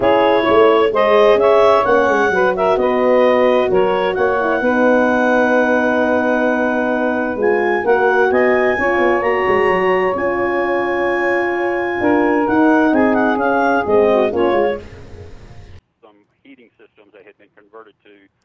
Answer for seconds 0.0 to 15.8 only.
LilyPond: <<
  \new Staff \with { instrumentName = "clarinet" } { \time 4/4 \tempo 4 = 130 cis''2 dis''4 e''4 | fis''4. e''8 dis''2 | cis''4 fis''2.~ | fis''1 |
gis''4 fis''4 gis''2 | ais''2 gis''2~ | gis''2. fis''4 | gis''8 fis''8 f''4 dis''4 cis''4 | }
  \new Staff \with { instrumentName = "saxophone" } { \time 4/4 gis'4 cis''4 c''4 cis''4~ | cis''4 b'8 ais'8 b'2 | ais'4 cis''4 b'2~ | b'1~ |
b'4 ais'4 dis''4 cis''4~ | cis''1~ | cis''2 ais'2 | gis'2~ gis'8 fis'8 f'4 | }
  \new Staff \with { instrumentName = "horn" } { \time 4/4 e'2 gis'2 | cis'4 fis'2.~ | fis'4. e'8 dis'2~ | dis'1 |
f'4 fis'2 f'4 | fis'2 f'2~ | f'2. dis'4~ | dis'4 cis'4 c'4 cis'8 f'8 | }
  \new Staff \with { instrumentName = "tuba" } { \time 4/4 cis'4 a4 gis4 cis'4 | ais8 gis8 fis4 b2 | fis4 ais4 b2~ | b1 |
gis4 ais4 b4 cis'8 b8 | ais8 gis8 fis4 cis'2~ | cis'2 d'4 dis'4 | c'4 cis'4 gis4 ais8 gis8 | }
>>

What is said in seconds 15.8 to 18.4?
some heating systems that had been converted to